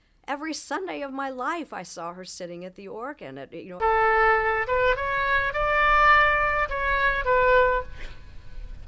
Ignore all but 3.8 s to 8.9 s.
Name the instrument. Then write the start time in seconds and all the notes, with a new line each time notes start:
oboe
3.80 A4
4.67 B4
4.96 C#5
5.53 D5
6.69 C#5
7.25 B4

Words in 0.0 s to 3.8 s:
Every Sunday of my life, I saw her sitting at the organ at you know